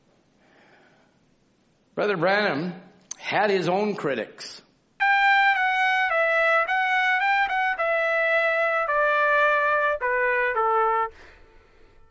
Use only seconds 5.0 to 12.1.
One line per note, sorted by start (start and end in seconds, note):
5.00 5.55 G5
5.55 6.10 F#5
6.10 6.66 E5
6.67 7.20 F#5
7.20 7.47 G5
7.48 7.76 F#5
7.77 8.87 E5
8.87 9.98 D5
10.01 10.55 B4
10.55 11.10 A4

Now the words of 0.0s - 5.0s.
Brother Branham had his own critics.